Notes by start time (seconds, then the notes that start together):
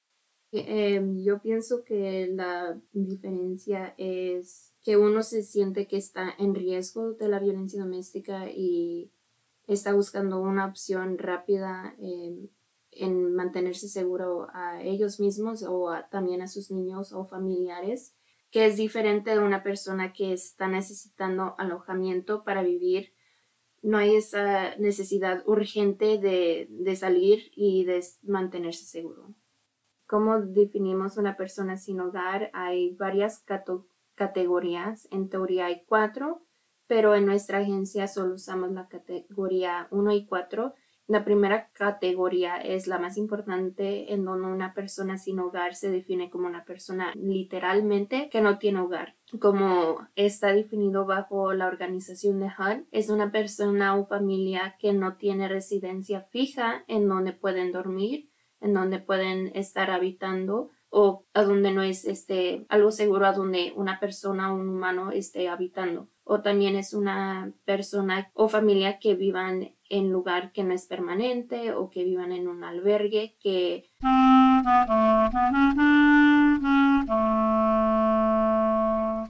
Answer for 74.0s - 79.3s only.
74.02 C4
74.64 B3
74.87 A3
75.31 B3
75.51 C#4
75.75 D4
76.60 C#4
77.07 A3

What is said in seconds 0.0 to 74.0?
Eh, yo pienso que la diferencia es que uno se siente que está en riesgo de la violencia doméstica y está buscando una opción rápida em, en mantenerse seguro a ellos mismos o también a sus niños o familiares, que es diferente de una persona que está necesitando alojamiento para vivir. No hay esa necesidad urgente de, de salir y de mantenerse seguro. ¿Cómo definimos una persona sin hogar? Hay varias categorías categorías. En teoría hay cuatro, pero en nuestra agencia solo usamos la categoría 1 y 4. La primera categoría es la más importante, en donde una persona sin hogar se define como una persona literalmente que no tiene hogar. Como está definido bajo la organización de HUD, es una persona o familia que no tiene residencia fija en donde pueden dormir, en donde pueden estar habitando o a donde no es este algo seguro a donde una persona o un humano esté habitando o también es una persona o familia que vivan en lugar que no es permanente o que vivan en un albergue que